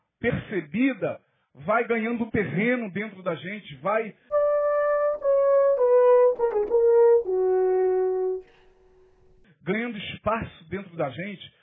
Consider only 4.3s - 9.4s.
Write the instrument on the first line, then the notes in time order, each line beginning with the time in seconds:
horn
4.30 D5
5.21 C#5
5.77 B4
6.39 A#4
6.52 G#4
6.70 A#4
7.25 F#4